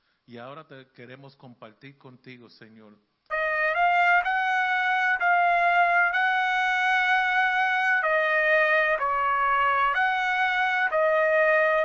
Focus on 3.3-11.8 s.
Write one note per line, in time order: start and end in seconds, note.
3.30 3.75 D#5
3.75 4.22 F5
4.24 5.19 F#5
5.20 6.12 F5
6.12 8.02 F#5
8.02 8.98 D#5
8.99 9.94 C#5
9.94 10.89 F#5
10.91 11.84 D#5